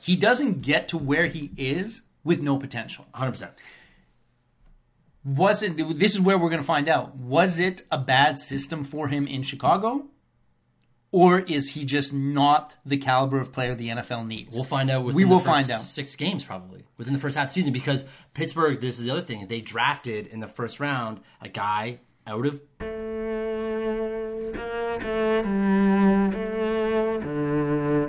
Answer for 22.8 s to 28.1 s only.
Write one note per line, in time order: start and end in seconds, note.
22.80 24.54 A3
24.56 25.01 A#3
25.03 25.44 A3
25.44 26.32 G3
26.33 27.22 A3
27.23 28.08 D3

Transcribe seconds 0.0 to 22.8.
He doesn't get to where he is with no potential. 100%. Was it this is where we're going to find out. Was it a bad system for him in Chicago? Or is he just not the caliber of player the NFL needs? We'll find out. Within We will the first find out. Six games probably within the first half of the season because Pittsburgh. This is the other thing they drafted in the first round a guy out of